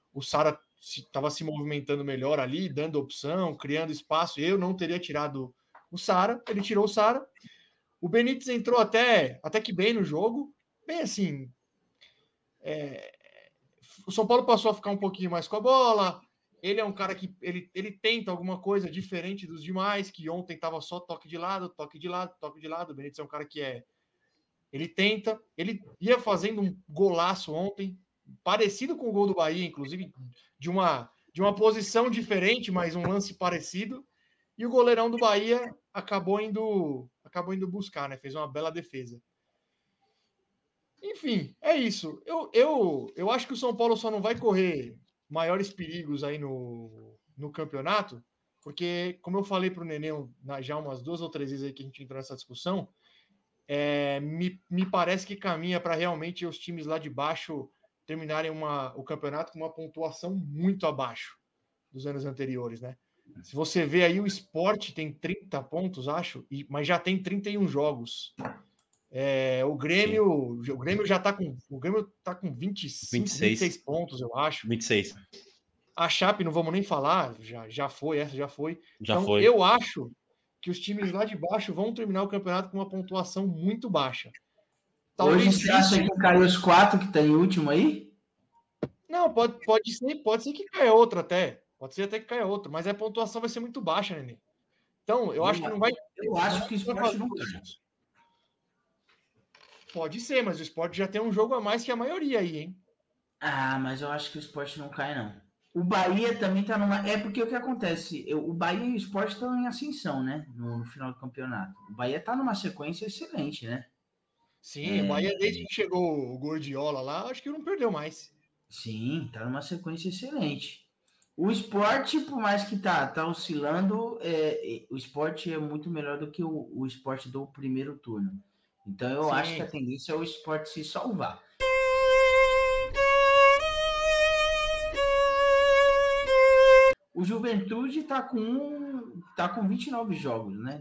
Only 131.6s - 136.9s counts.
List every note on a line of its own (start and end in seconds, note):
131.60 132.90 C5
132.95 133.59 C#5
133.59 134.93 D#5
134.95 136.26 C#5
136.26 136.93 C5